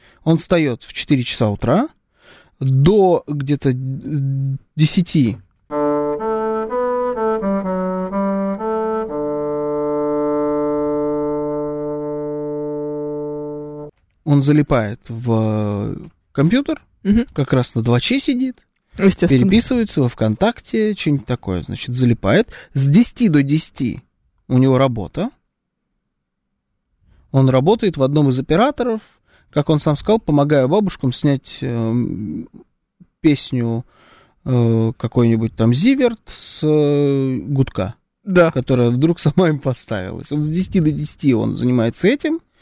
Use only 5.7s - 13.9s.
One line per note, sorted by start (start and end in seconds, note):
5.70 6.17 D3
6.18 6.66 A3
6.69 7.14 B3
7.14 7.38 A3
7.40 7.63 G3
7.63 8.10 F#3
8.10 8.57 G3
8.57 9.05 A3
9.08 13.88 D3